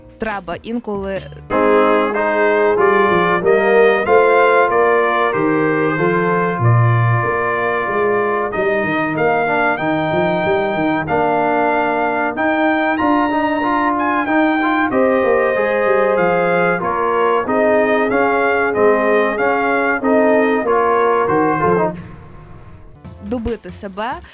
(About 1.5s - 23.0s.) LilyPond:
<<
  \new Staff \with { instrumentName = "trumpet" } { \time 4/4 \tempo 4 = 94 gis'4 c''4 d''4 dis''4 | f''4 d''4 c''2 | d''2. dis''4 | f''4 g''2 f''4~ |
f''4 g''4 ais''4. gis''8 | g''4 dis''2 f''4 | cis''4 dis''4 f''4 dis''4 | f''4 dis''4 cis''4 c''4 | }
  \new Staff \with { instrumentName = "horn" } { \time 4/4 dis'4 gis'2 ais'4 | c''4 ais'2 a'4 | ais'1~ | ais'1~ |
ais'1~ | ais'4 c''2. | ais'4 gis'2.~ | gis'4 a'4 ais'4. a'8 | }
  \new Staff \with { instrumentName = "trombone" } { \time 4/4 c'4 dis'4 f'4 ais4 | f'2 g'4 f'4~ | f'2. dis'4~ | dis'8 d'8 dis'2 d'4~ |
d'4 dis'4 f'8 dis'8 f'4 | dis'8 f'8 g'4 gis'2 | f'4 dis'4 cis'4 c'4 | cis'4 dis'4 f'4 fis'8 f'16 dis'16 | }
  \new Staff \with { instrumentName = "tuba" } { \time 4/4 gis2 g8 f8 g4 | a4 ais4 dis4 f4 | ais,4 ais4 gis4 g8 dis8 | ais4 dis8 f8 g8 dis8 ais4~ |
ais4 dis'4 d'2 | dis'4 c'8 ais8 gis8 g8 f4 | ais4 c'4 cis'4 gis4 | cis'4 c'4 ais4 dis8 f8 | }
>>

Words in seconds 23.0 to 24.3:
добити себе,